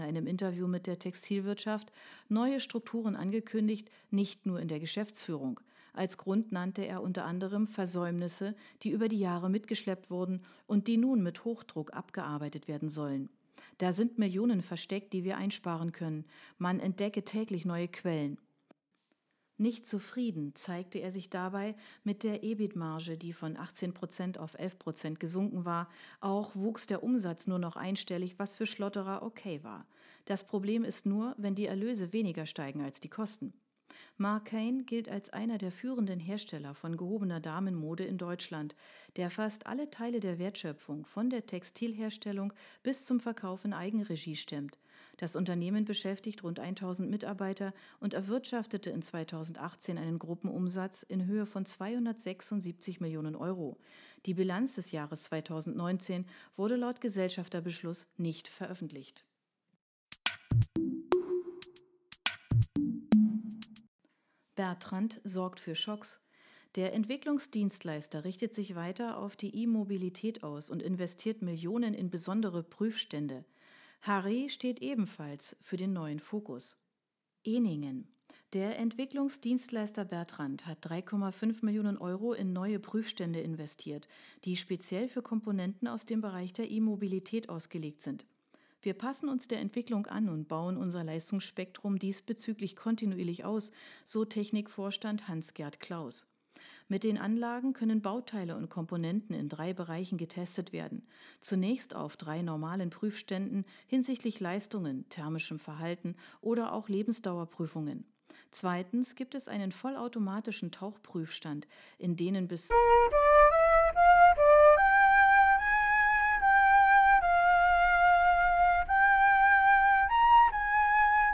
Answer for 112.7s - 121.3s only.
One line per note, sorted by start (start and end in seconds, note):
112.70 113.10 A#4
113.11 113.51 D5
113.51 113.92 E5
113.94 114.35 F5
114.36 114.76 D5
114.76 115.58 G5
115.58 116.40 G#5
116.40 117.21 G5
117.21 118.85 F5
118.87 120.08 G5
120.08 120.50 A#5
120.51 121.33 G#5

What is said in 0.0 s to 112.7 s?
einem Interview mit der Textilwirtschaft neue Strukturen angekündigt, nicht nur in der Geschäftsführung. Als Grund nannte er unter anderem Versäumnisse, die über die Jahre mitgeschleppt wurden und die nun mit Hochdruck abgearbeitet werden sollen. Da sind Millionen versteckt, die wir einsparen können. Man entdecke täglich neue Quellen. Nicht zufrieden zeigte er sich dabei mit der EBIT-Marge, die von 18 Prozent auf 11 Prozent gesunken war. Auch wuchs der Umsatz nur noch einstellig, was für Schlotterer okay war. Das Problem ist nur, wenn die Erlöse weniger steigen als die Kosten. Mark Kane gilt als einer der führenden Hersteller von gehobener Damenmode in Deutschland, der fast alle Teile der Wertschöpfung von der Textilherstellung bis zum Verkauf in Eigenregie stemmt. Das Unternehmen beschäftigt rund 1000 Mitarbeiter und erwirtschaftete in 2018 einen Gruppenumsatz in Höhe von 276 Millionen Euro. Die Bilanz des Jahres 2019 wurde laut Gesellschafterbeschluss nicht veröffentlicht. Bertrand sorgt für Schocks. Der Entwicklungsdienstleister richtet sich weiter auf die E-Mobilität aus und investiert Millionen in besondere Prüfstände. Harry steht ebenfalls für den neuen Fokus. Eningen. Der Entwicklungsdienstleister Bertrand hat 3,5 Millionen Euro in neue Prüfstände investiert, die speziell für Komponenten aus dem Bereich der E-Mobilität ausgelegt sind. Wir passen uns der Entwicklung an und bauen unser Leistungsspektrum diesbezüglich kontinuierlich aus, so Technikvorstand Hans-Gerd Klaus. Mit den Anlagen können Bauteile und Komponenten in drei Bereichen getestet werden. Zunächst auf drei normalen Prüfständen hinsichtlich Leistungen, thermischem Verhalten oder auch Lebensdauerprüfungen. Zweitens gibt es einen vollautomatischen Tauchprüfstand, in denen bis